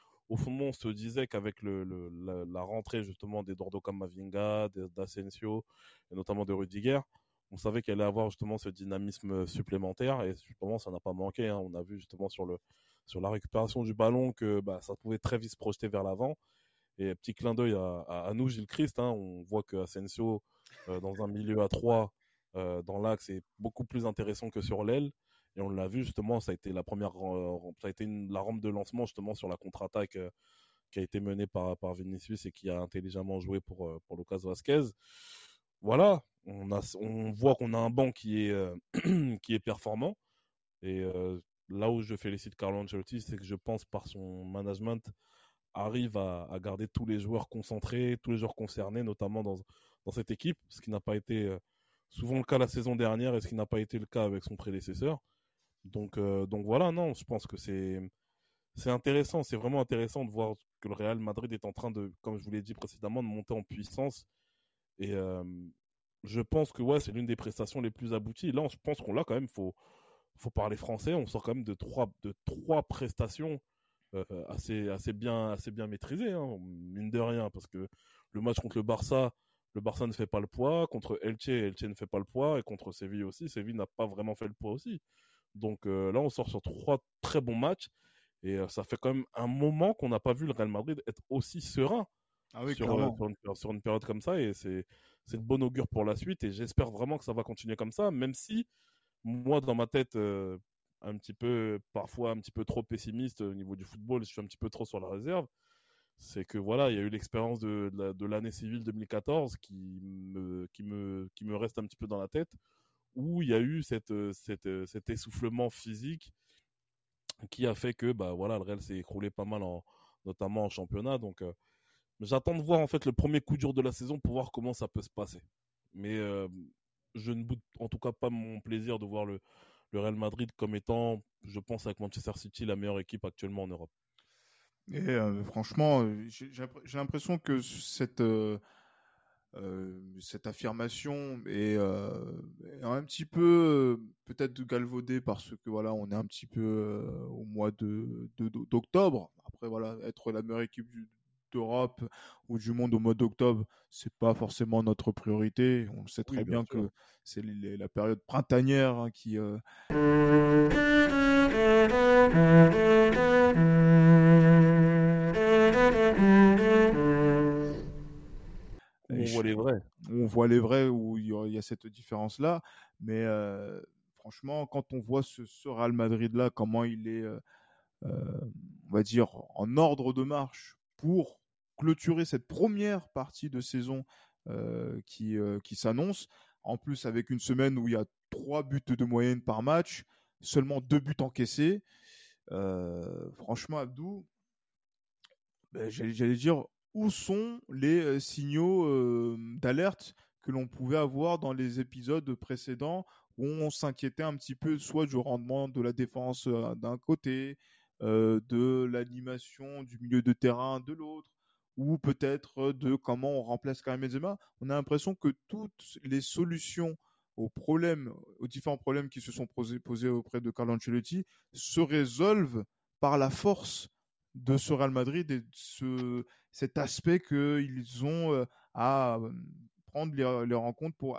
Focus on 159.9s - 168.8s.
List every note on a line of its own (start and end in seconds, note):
159.90 160.71 D3
160.73 161.10 D4
161.10 161.50 C#4
161.52 161.90 A3
161.90 162.30 B3
162.32 162.72 E3
162.72 163.12 A3
163.15 163.55 B3
163.55 165.34 E3
165.34 165.73 A3
165.73 165.92 B3
165.92 166.12 A3
166.17 166.57 G3
166.57 166.92 A3
166.92 167.73 D3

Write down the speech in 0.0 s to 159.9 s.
au fond, on se disait qu'avec le, le la, la rentrée justement d'Eduardo Camavinga, de- d'Asensio et notamment de Rudiger, on savait qu'il allait avoir justement ce dynamisme supplémentaire et justement ça n'a pas manqué. hein. On a vu justement sur le sur la récupération du ballon que bah, ça pouvait très vite se projeter vers l'avant. Et petit clin d'œil à, à, nous, Gilles Christ, hein, on voit que Asensio, euh, dans un milieu à 3, euh, dans l'axe, est beaucoup plus intéressant que sur l'aile. Et on l'a vu justement, ça a été la première, ça a été une- la rampe de lancement justement sur la contre-attaque euh, qui a été menée par, par Vinicius et qui a intelligemment joué pour, euh, pour Lucas Vasquez. Voilà, on, a, on voit qu'on a un banc qui est, euh, qui est performant. Et euh, là où je félicite Carlo Ancelotti, c'est que je pense par son management arrive à, à garder tous les joueurs concentrés, tous les joueurs concernés, notamment dans, dans cette équipe, ce qui n'a pas été souvent le cas la saison dernière et ce qui n'a pas été le cas avec son prédécesseur. Donc, euh, donc voilà, non, je pense que c'est c'est intéressant, c'est vraiment intéressant de voir que le Real Madrid est en train de, comme je vous l'ai dit précédemment, de monter en puissance. Et euh, je pense que ouais, c'est l'une des prestations les plus abouties. Là, je pense qu'on l'a quand même. Faut faut parler français. On sort quand même de trois de trois prestations euh, assez assez bien assez bien maîtrisées, hein, mine de rien, parce que le match contre le Barça, le Barça ne fait pas le poids. Contre Elche, Elche ne fait pas le poids. Et contre Séville aussi, Séville n'a pas vraiment fait le poids aussi. Donc euh, là, on sort sur trois très bons matchs. Et euh, ça fait quand même un moment qu'on n'a pas vu le Real Madrid être aussi serein Ah oui, sur, euh, sur, une, sur, une, période comme ça. Et c'est de bon augure pour la suite. Et j'espère vraiment que ça va continuer comme ça, même si moi, dans ma tête, euh, un petit peu, parfois un petit peu trop pessimiste au niveau du football, je suis un petit peu trop sur la réserve. C'est que voilà, il y a eu l'expérience de, de l'année civile 2014 qui me, qui, me, qui me reste un petit peu dans la tête, où il y a eu cette, cette, cet essoufflement physique qui a fait que bah voilà le Real s'est écroulé pas mal en notamment en championnat. Donc euh, j'attends de voir en fait le premier coup dur de la saison pour voir comment ça peut se passer. Mais euh, je ne boude en tout cas pas mon plaisir de voir le, le Real Madrid comme étant je pense avec Manchester City la meilleure équipe actuellement en Europe. Et euh, franchement j'ai l'impression que cette euh, cette affirmation est, euh, est, un petit peu euh, peut-être galvaudée parce que voilà on est un petit peu euh, au mois de d'octobre. Après voilà être la meilleure équipe d'Europe ou du monde au mois d'octobre c'est pas forcément notre priorité. On sait très oui, bien, bien que c'est la période printanière hein, qui où